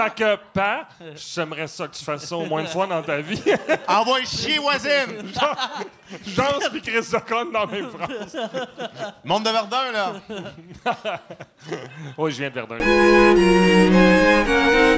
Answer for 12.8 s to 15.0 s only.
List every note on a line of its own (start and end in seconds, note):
12.80 13.37 G#3
12.80 13.62 F4
12.80 13.36 B4
12.80 13.34 G#5
13.36 14.18 F#3
13.36 13.90 A#4
13.36 13.90 A#5
13.62 14.43 D#4
13.90 14.44 C5
13.90 14.46 G#5
14.19 14.46 G#3
14.44 14.72 A#3
14.44 14.72 C#4
14.44 14.97 A#4
14.44 14.97 F#5
14.72 14.97 C4
14.72 14.97 D#4